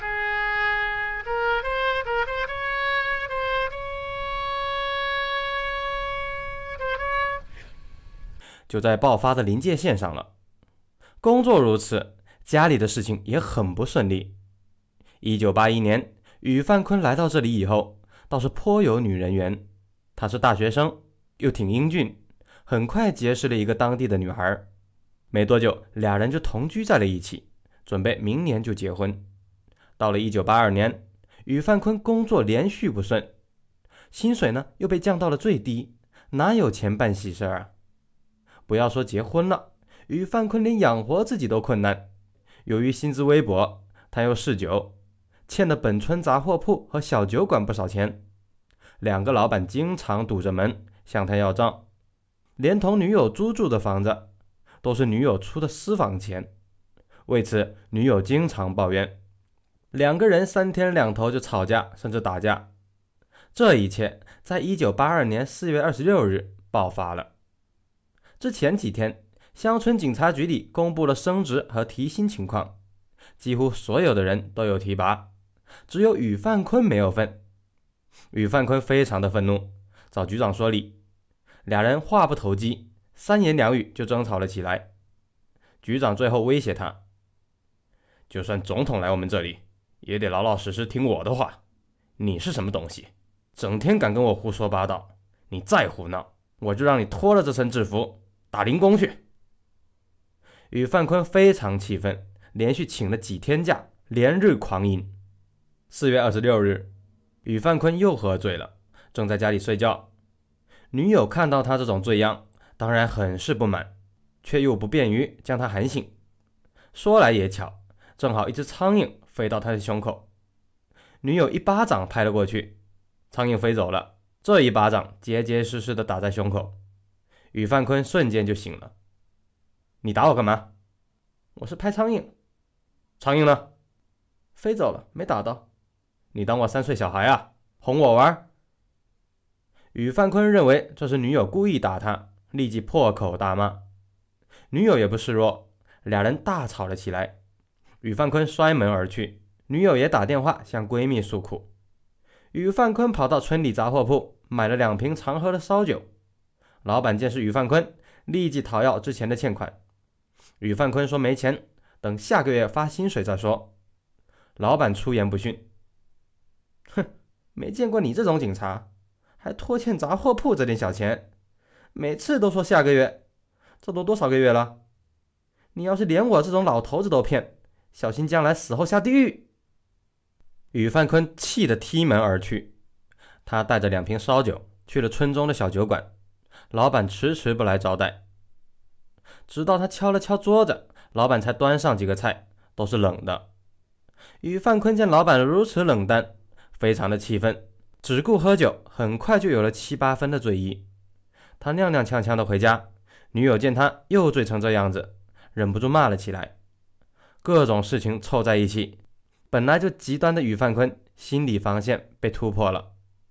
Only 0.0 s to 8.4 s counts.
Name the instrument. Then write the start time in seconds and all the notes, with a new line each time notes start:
oboe
0.00 G#4
1.26 A#4
1.63 C5
2.05 A#4
2.26 C5
2.47 C#5
3.29 C5
3.70 C#5
6.79 C5
6.98 C#5